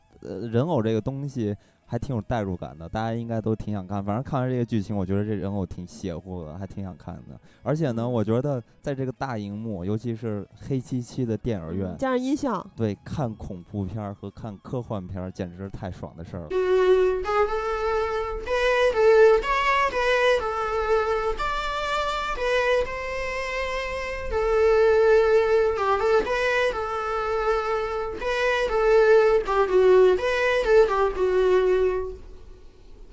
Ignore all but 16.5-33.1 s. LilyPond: \new Staff \with { instrumentName = "viola" } { \time 4/4 \tempo 4 = 123 fis'4. gis'8 a'2 | b'4 a'4 cis''4 b'4 | a'2 d''2 | b'4 c''2. |
a'2. g'8 a'8 | b'4 a'2. | b'4 a'4. g'8 fis'4 | b'4 a'8 g'8 fis'2 | }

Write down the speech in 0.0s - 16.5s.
呃，人偶这个东西还挺有代入感的，大家应该都挺想看。反正看完这个剧情，我觉得这人偶挺邪乎的，还挺想看的。而且呢，嗯我觉得在这个大荧幕，尤其是黑漆漆的电影院嗯，加上音效，对看恐怖片儿和看科幻片儿，简直是太爽的事儿了。